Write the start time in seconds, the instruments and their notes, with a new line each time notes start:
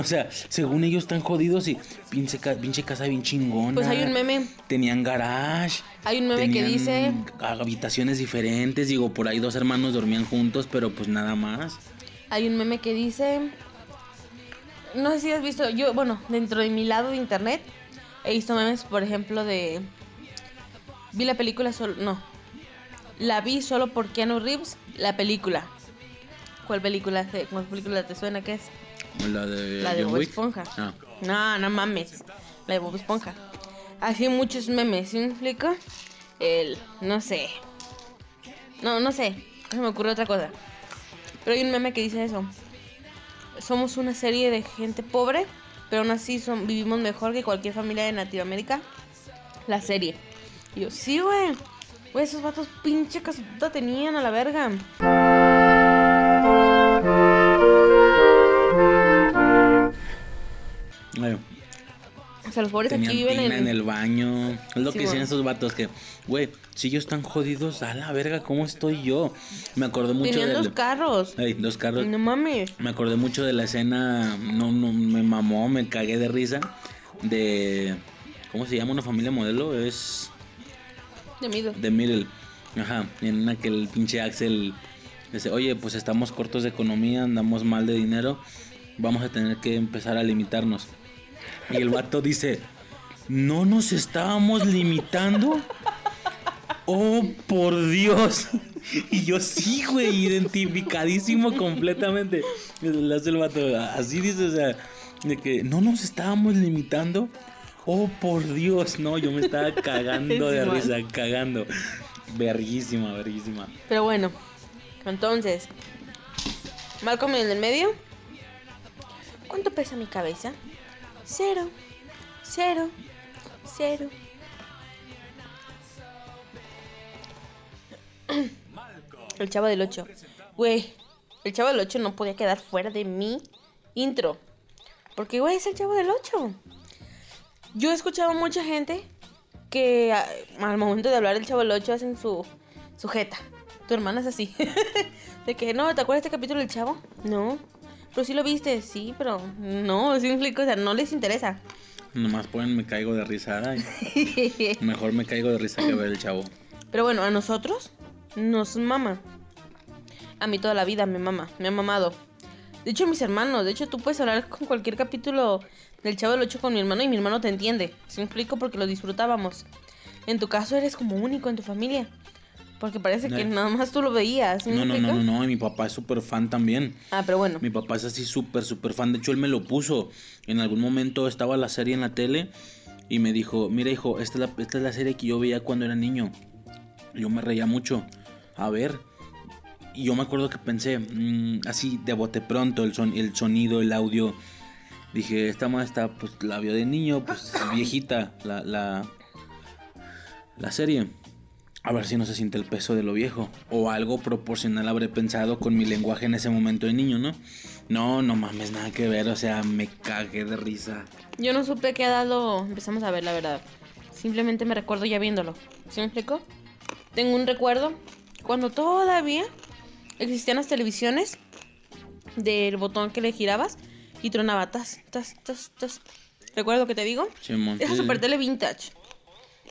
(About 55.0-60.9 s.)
55.00 bassoon F3, clarinet C4, oboe A4, flute F5
56.42 bassoon A3, oboe C5
57.00 bassoon F3, clarinet F4, oboe A4, flute D#5
57.57 bassoon A#3, oboe A#4, flute D5
57.88 flute C5
58.15 bassoon D#3, clarinet G4
58.70 bassoon F3, clarinet F4
58.77 oboe A4
59.02 clarinet D#4
59.32 bassoon A#2, clarinet D4, oboe F4, flute A#4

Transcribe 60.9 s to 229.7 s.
Ay, O sea, los pobres aquí viven en... en el baño. Es lo Sí, que dicen bueno. estos vatos que, güey, si ellos están jodidos, a la verga, ¿cómo estoy yo? Me acordé mucho Tenían del- dos carros. Ey, dos carros. No mames. Me acordé mucho de la escena, no, no, me mamó, me cagué de risa, de, ¿cómo se llama una familia modelo? Es De mido. The Middle. Ajá, en una que el pinche Axel dice, oye, pues estamos cortos de economía, andamos mal de dinero, vamos a tener que empezar a limitarnos. Y el vato dice, ¿no nos estábamos limitando? Oh, por Dios. Y yo sí, güey, identificadísimo completamente. Le hace el vato, así dice, o sea, de que no nos estábamos limitando. Oh, por Dios, no, yo me estaba cagando de risa, cagando. Verguísima, verguísima. Pero bueno, entonces, Malcolm en el medio. ¿Cuánto pesa mi cabeza? Cero, cero, cero. El chavo del 8. Güey, el chavo del 8 no podía quedar fuera de mi intro. Porque, güey, es el chavo del 8. Yo he escuchado a mucha gente que a- al momento de hablar del chavo del 8 hacen su sujeta. Tu hermana es así. de que, no, ¿te acuerdas de este capítulo del chavo? No. Pero sí lo viste, sí, pero no, sí explico, o sea, no les interesa. Nomás ponen me caigo de risa. ay. Mejor me caigo de risa que ver el chavo. Pero bueno, a nosotros nos mama. A mí toda la vida me mama, me ha mamado. De hecho, mis hermanos, de hecho, tú puedes hablar con cualquier capítulo del Chavo del 8 con mi hermano y mi hermano te entiende. ¿Sí me explico? Porque lo disfrutábamos. En tu caso eres como único en tu familia. Porque parece que No. nada más tú lo veías. ¿sí me No, no, no, no, no, y mi papá es súper fan también. Ah, pero bueno. Mi papá es así súper, súper fan. De hecho, él me lo puso. En algún momento estaba la serie en la tele y me dijo, mira hijo, esta es la, esta es la serie que yo veía cuando era niño. Yo me reía mucho. A ver. Y yo me acuerdo que pensé, mm, así de bote pronto, el, son, el sonido, el audio. Dije, esta más está, pues la vio de niño, pues viejita la, la, la serie. A ver si no se siente el peso de lo viejo. O algo proporcional habré pensado con mi lenguaje en ese momento de niño, ¿no? No, no mames, nada que ver. O sea, me cagué de risa. Yo no supe qué edad lo empezamos a ver, la verdad. Simplemente me recuerdo ya viéndolo. ¿Sí me explico? Tengo un recuerdo cuando todavía existían las televisiones del botón que le girabas y tronaba tas, tas, tas, tas. ¿Recuerdo lo que te digo? Simón, Esa sí, super sí. tele vintage.